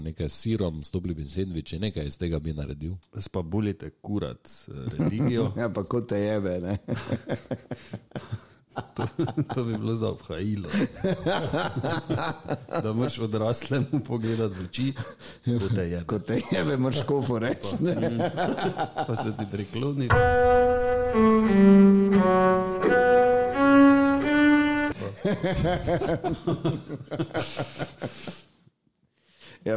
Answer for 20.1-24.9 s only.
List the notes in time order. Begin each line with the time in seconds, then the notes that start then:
20.10 B3
21.13 A3
21.47 G3
22.16 F#3
22.88 B3
23.53 C#4
24.23 D4